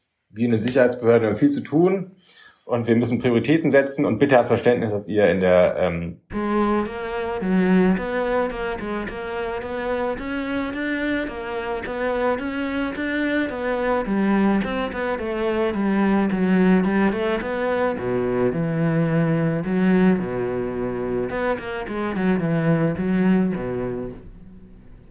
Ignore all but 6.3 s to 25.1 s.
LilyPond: \new Staff \with { instrumentName = "cello" } { \time 4/4 \tempo 4 = 108 gis4 ais4 fis4 b4 | ais8 gis8 ais4 b4 cis'4 | d'4 ais4 b4 cis'4 | d'4 b4 g4 c'8 b8 |
a4 g4 fis4 g8 a8 | b4 b,4 e2 | fis4 b,2 b8 ais8 | gis8 fis8 e4 fis4 b,4 | }